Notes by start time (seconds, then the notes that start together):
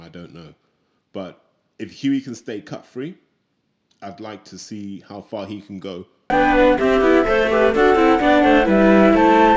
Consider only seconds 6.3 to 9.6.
6.30 B3 D4 B4 G5
6.54 F#5
6.77 C4 G4 E5
7.01 B3 E4
7.25 A3 A4 C5
7.50 G4 B4
7.73 D4 F#4 A4 F#5
7.95 C4 E4
8.19 B3 D4 D5
8.43 A3 C5
8.64 G3 E4 B4 E5
9.13 A3 C5 A5